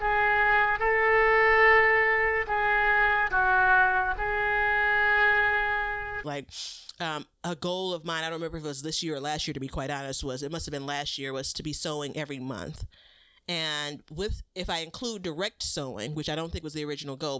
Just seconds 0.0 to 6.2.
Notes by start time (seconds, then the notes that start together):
0.00 G#4
0.79 A4
2.47 G#4
3.31 F#4
4.17 G#4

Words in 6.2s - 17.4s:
Like um, a goal of mine, I don't remember if it was this year or last year, to be quite honest, was it must have been last year, was to be sowing every month. And with if I include direct sowing, which I don't think was the original goal,